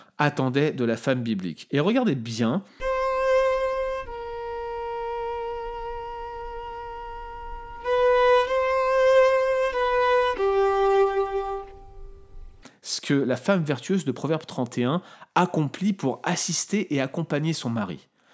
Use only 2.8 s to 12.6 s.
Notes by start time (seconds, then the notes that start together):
2.80 C5
4.05 A#4
7.84 B4
8.47 C5
9.72 B4
10.37 G4